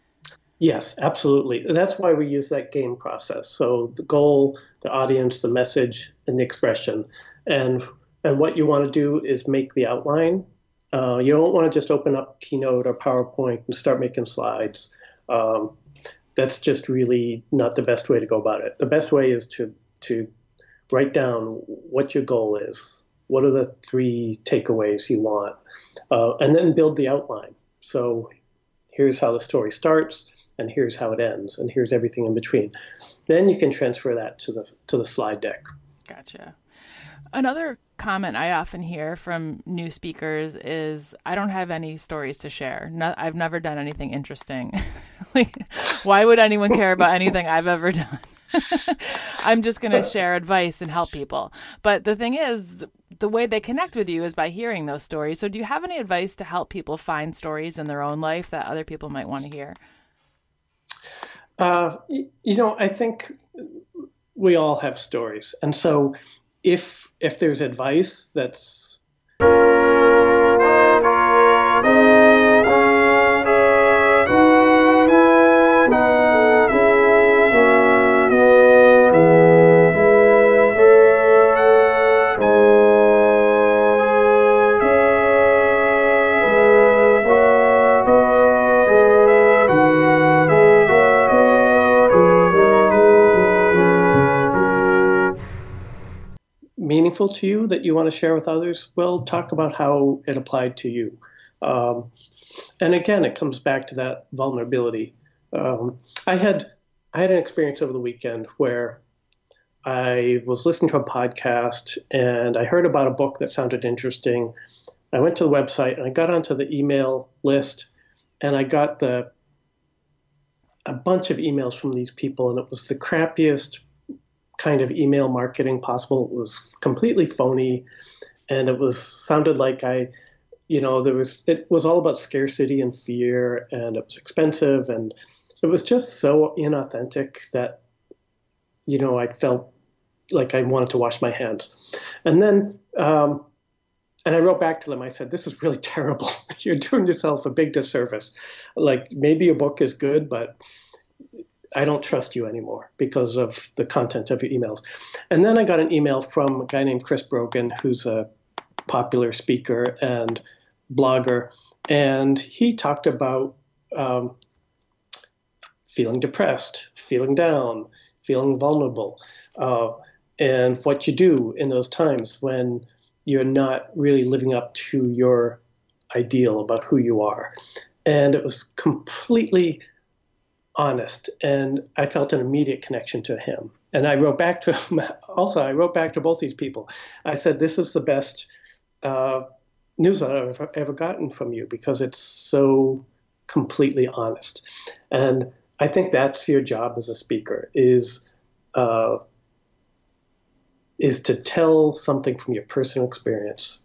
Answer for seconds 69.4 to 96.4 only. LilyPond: <<
  \new Staff \with { instrumentName = "trumpet" } { \time 4/4 \tempo 4 = 74 ais'4. c''8 cis''4 dis''4 | f''4 e''4 fis''4 gis''4 | fis''4 e''2 dis''4 | e''2. fis''4 |
gis''2. e''4~ | e''2. dis''4~ | dis''8 e''8 fis''4 e''4 dis''4 | cis''4 b'2 ais'4 | }
  \new Staff \with { instrumentName = "horn" } { \time 4/4 f'2 ais'4 gis'4~ | gis'4 cis''4 b'2~ | b'8 a'8 gis'4 fis'2 | gis'4 b'4 cis''2 |
c''2. cis''4~ | cis''4 b'4 cis''4 b'4~ | b'2~ b'8 cis''4 b'8~ | b'8 ais'8 gis'2 fis'4 | }
  \new Staff \with { instrumentName = "trombone" } { \time 4/4 cis'4. dis'8 f'4 dis'4 | cis'4 gis'4 fis'4 e'4 | dis'4 e'4 cis'4 b4~ | b4 e'4 a'2 |
dis'2 gis'2~ | gis'2 fis'2 | gis'4 fis'4 gis'8 fis'4. | gis'8 dis'4. cis'2 | }
  \new Staff \with { instrumentName = "tuba" } { \time 4/4 ais2. c'4 | cis'2 dis'4 e'4 | b4 cis'4 ais4 b4 | e4 gis4 a2 |
gis2. cis'4~ | cis'4 gis4 ais4 b4 | gis4 dis4 gis8 ais8 b4 | f8 g8 gis8 fis8 f8 cis8 fis4 | }
>>